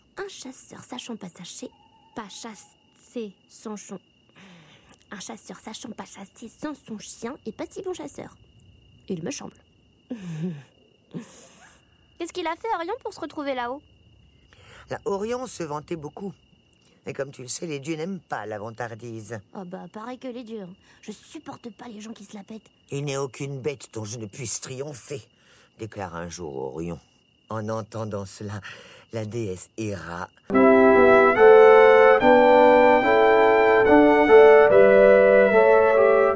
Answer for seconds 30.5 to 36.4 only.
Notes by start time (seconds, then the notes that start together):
30.50 C4 E4 G4 E5
30.95 B3
31.35 A3 A4 C5 F#5
32.20 B3 D4 B4 G5
33.01 C#4 E4 A4
33.85 D4 F#5
34.27 A3 A4 D5
34.70 G3 B4 E5
35.51 A3 A4 C#5
35.96 G4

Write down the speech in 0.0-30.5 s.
un chasseur sachant pas chasser, pas chasser son chon. Un chasseur sachant pas chasser sans son chien est pas si bon chasseur. Il me semble. Qu'est-ce qu'il a fait Orion pour se retrouver là-haut? Là, Orion se vantait beaucoup. Et comme tu le sais, les dieux n'aiment pas la vantardise. Ah bah pareil que les dieux. hein. Je supporte pas les gens qui se la pètent. Il n'est aucune bête dont je ne puisse triompher, déclare un jour Orion. En entendant cela, la déesse Héra